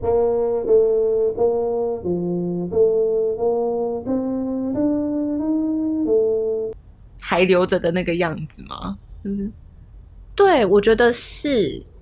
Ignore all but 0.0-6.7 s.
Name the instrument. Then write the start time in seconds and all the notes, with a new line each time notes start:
tuba
0.02 A#3
0.66 A3
1.36 A#3
2.03 F3
2.71 A3
3.37 A#3
4.06 C4
4.74 D4
5.39 D#4
6.05 A3